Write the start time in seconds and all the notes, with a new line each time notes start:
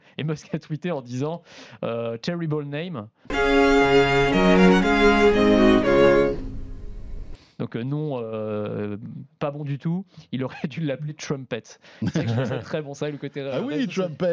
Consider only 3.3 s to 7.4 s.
3.30 C#4 G#4 F5
3.81 C#3
4.31 F#3 A#4 D#5
4.57 F5
4.70 F#5
4.81 G#3 G#4 F5
5.32 G#2 C4 D#5
5.57 F#4
5.83 C#3 G#3 F4 C#5